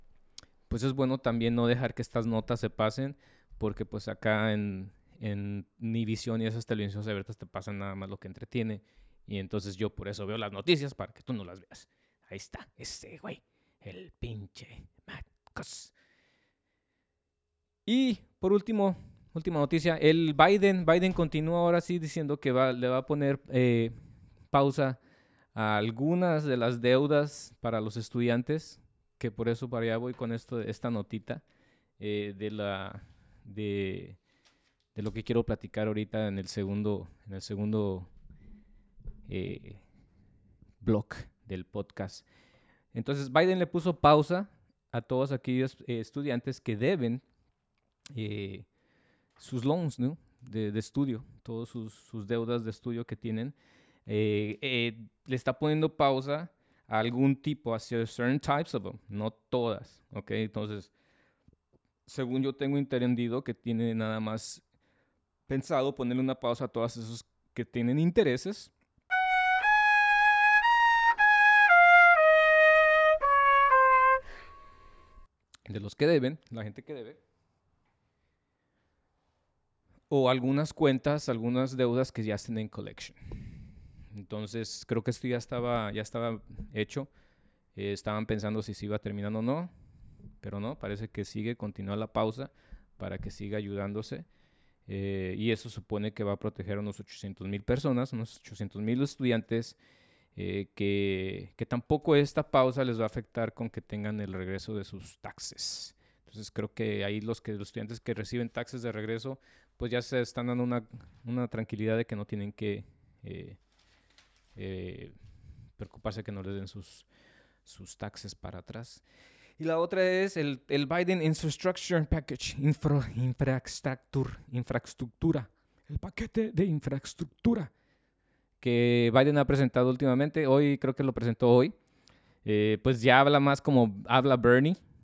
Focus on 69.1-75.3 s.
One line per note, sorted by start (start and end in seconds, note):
69.10 69.61 F#5
69.62 70.62 G#5
70.62 71.13 A#5
71.17 71.68 G#5
71.68 72.16 F5
72.16 73.18 D#5
73.21 73.70 C#5
73.70 74.21 C5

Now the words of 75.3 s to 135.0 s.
de los que deben, la gente que debe, o algunas cuentas, algunas deudas que ya estén en collection. Entonces, creo que esto ya estaba, ya estaba hecho. Eh, estaban pensando si se iba terminando o no, pero no, parece que sigue, continúa la pausa para que siga ayudándose. Eh, y eso supone que va a proteger a unos 800 mil personas, unos 800 mil estudiantes, eh, que, que, tampoco esta pausa les va a afectar con que tengan el regreso de sus taxes. Entonces creo que ahí los, que, los estudiantes que reciben taxes de regreso, pues ya se están dando una, una tranquilidad de que no tienen que eh, preocuparse que no les den sus, sus taxes para atrás. Y la otra es el, el Biden Infrastructure Package, infra, infraestructura, infraestructura, el paquete de infraestructura que Biden ha presentado últimamente. Hoy creo que lo presentó hoy. Eh, pues ya habla más como habla Bernie.